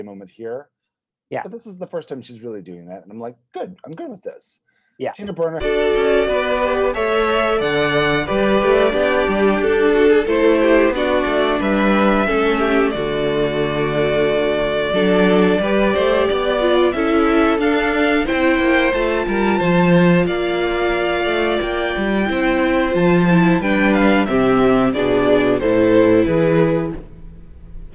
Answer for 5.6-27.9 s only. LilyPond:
<<
  \new Staff \with { instrumentName = "violin" } { \time 4/4 \tempo 4 = 90 d''2 e''4 fis''4 | d''2 a'4 c''4 | d''4 e''2 d''4~ | d''1~ |
d''4 e''4 f''4 g''4 | a''2 f''2 | g''2 a''4 g''8 f''8 | e''4 d''4 c''4 b'4 | }
  \new Staff \with { instrumentName = "violin" } { \time 4/4 a'4 b'4 cis''4 d''4 | b'4 g'4. fis'16 gis'16 a'8 g'8 | fis'4 b'4 a'8 g'8 fis'4~ | fis'2 a'4 b'8 c''8 |
d''4 a'2 c''4~ | c''8 ais'8 c''4 d''2~ | d''4 c''2 b'4 | g'4 gis'4 a'4 gis'4 | }
  \new Staff \with { instrumentName = "viola" } { \time 4/4 fis'4. g'8 a'2 | g'4 d'2 e'4 | d'2 cis'4 a4~ | a2 d'4 g'4~ |
g'8 f'8 e'4 d'4 e'4 | f'1~ | f'4 e'4 f'8 e'8 d'4 | c'4 d'4 e'2 | }
  \new Staff \with { instrumentName = "cello" } { \time 4/4 d'8 cis'8 b4 a4 d4 | g8 a8 b8 g8 d'4 a4 | b8 a8 g4 a4 d4~ | d2 fis4 g8 a8 |
b4 cis'4 d'4 c'8 ais8 | a8 g8 f4 ais4. a8 | ais8 g8 c'4 f4 g4 | c4 b,4 a,4 e4 | }
>>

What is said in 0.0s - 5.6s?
moment here. Yeah. But this is the first time she's really doing that. And I'm like, good, I'm good with this. Yeah. Tina Burner